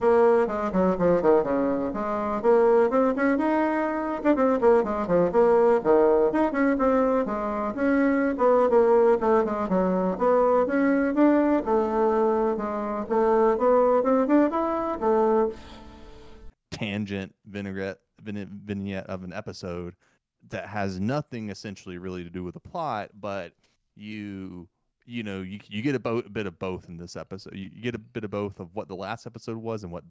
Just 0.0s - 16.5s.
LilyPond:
\new Staff \with { instrumentName = "bassoon" } { \time 4/4 \tempo 4 = 124 ais4 gis8 fis8 f8 dis8 cis4 | gis4 ais4 c'8 cis'8 dis'4~ | dis'8. d'16 c'8 ais8 gis8 f8 ais4 | dis4 dis'8 cis'8 c'4 gis4 |
cis'4~ cis'16 b8. ais4 a8 gis8 | fis4 b4 cis'4 d'4 | a2 gis4 a4 | b4 c'8 d'8 e'4 a4 | }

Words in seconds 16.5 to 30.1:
tangent vinaigrette vignette, vignette of an episode that has nothing essentially really to do with the plot, but you you know you you get a, bo- a bit of both in this episode. You, you get a bit of both of what the last episode was and what